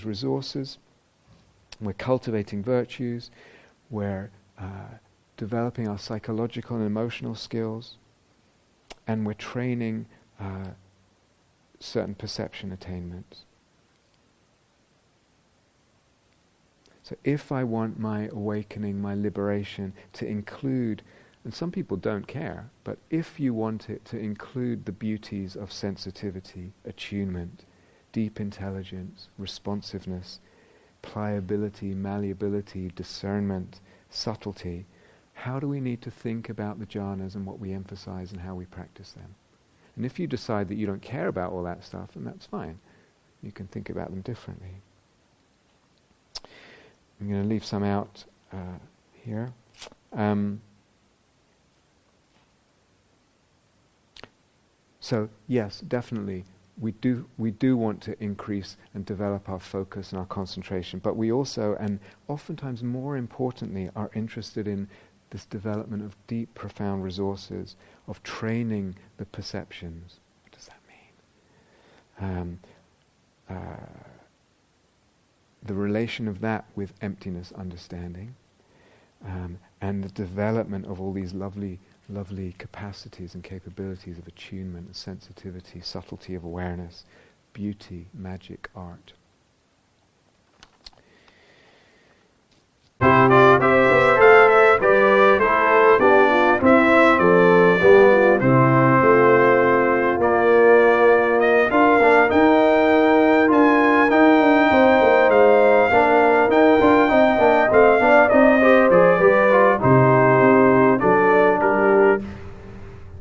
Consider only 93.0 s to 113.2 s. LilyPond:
<<
  \new Staff \with { instrumentName = "trumpet" } { \time 4/4 \tempo 4 = 100 c''8 d''8 e''4 f''8 e''8 d''4 | c''4 d''4 e''4 d''4~ | d''4 c''2. | d''2 dis''8 f''4 g''8~ |
g''4. gis''4 g''4.~ | g''8 f''2 g''4.~ | g''8 f''4 dis''4 d''4. | c''2 d''4 ais'4 | }
  \new Staff \with { instrumentName = "horn" } { \time 4/4 g'4 c''2 b'4 | a'4 g'8 f'8 e'4 a'4 | g'8 f'8 e'4 f'2~ | f'2~ f'8 ais'4.~ |
ais'2.~ ais'8 c''8~ | c''4. ais'2 dis''8~ | dis''4 d''4 c''4 b'4 | g'2 a'4 g'4 | }
  \new Staff \with { instrumentName = "trombone" } { \time 4/4 e'8 f'8 g'4 a'4 g'4 | e'4 d'4 c'2 | b4 c'2. | ais2~ ais8 f'8 d'8 dis'8~ |
dis'4. f'4 dis'4.~ | dis'4. d'4 dis'8 f'8 dis'8 | d'8 c'8 d'8 dis'8 g'8 gis'8 g'8 f'8 | dis'2 d'2 | }
  \new Staff \with { instrumentName = "tuba" } { \time 4/4 c4 c'8 b8 a4 g4 | a4 b4 c'4 f4 | g4 c4 a2 | ais2~ ais8 d'8 ais8 dis'8~ |
dis'4. d'4 dis'8 d'8 c'8 | ais8 gis4 ais4 dis'8 d'8 c'8 | ais8 a8 b8 c'4 f8 g4 | c4 c'4 fis4 g4 | }
>>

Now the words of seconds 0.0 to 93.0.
resources we're cultivating virtues. We're uh, developing our psychological and emotional skills. And we're training uh, certain perception attainments. So if I want my awakening, my liberation to include, and some people don't care, but if you want it to include the beauties of sensitivity, attunement, deep intelligence, responsiveness, pliability, malleability, discernment, subtlety, how do we need to think about the jhanas and what we emphasize and how we practice them? And if you decide that you don't care about all that stuff, then that's fine. You can think about them differently. I'm going to leave some out uh, here. Um, so, yes, definitely we do, we do want to increase and develop our focus and our concentration, but we also, and oftentimes more importantly, are interested in this development of deep, profound resources, of training the perceptions. What does that mean? Um, uh, the relation of that with emptiness understanding, um, and the development of all these lovely lovely capacities and capabilities of attunement, sensitivity, subtlety of awareness, beauty, magic, art.